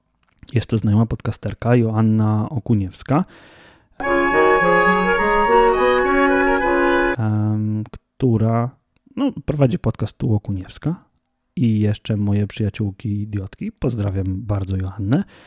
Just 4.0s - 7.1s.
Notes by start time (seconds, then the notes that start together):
4.00 C#3 F4 C#5 G#5
4.30 D#3 F#4
4.60 F3 G#4
4.85 F#3
5.04 A#4
5.16 G#3 G#4 A#5
5.45 A#3 F#4
5.71 D#5 G#5
5.77 B3
6.03 C#4 C#5
6.29 B4
6.46 A#4
6.59 C#3 F4 B4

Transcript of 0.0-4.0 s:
Jest to znajoma podcasterka Joanna Okuniewska,